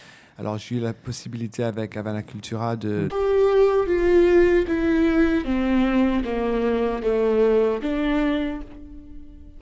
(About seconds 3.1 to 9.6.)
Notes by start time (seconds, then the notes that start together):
3.10 G4
3.86 F4
4.67 E4
5.44 C4
6.24 A#3
7.02 A3
7.82 D4